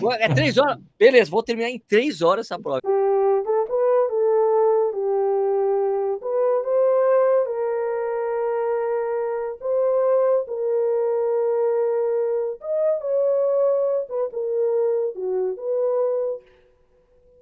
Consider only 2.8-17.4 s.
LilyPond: \new Staff \with { instrumentName = "horn" } { \time 4/4 \tempo 4 = 141 g'4. a'8 b'4 a'4~ | a'4 g'2. | b'4 c''2 ais'4~ | ais'1 |
c''2 ais'2~ | ais'2. dis''4 | cis''2~ cis''8 b'8 ais'4~ | ais'4 fis'4 b'2 | }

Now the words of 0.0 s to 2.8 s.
É três horas? Beleza, vou terminar em três horas essa prova.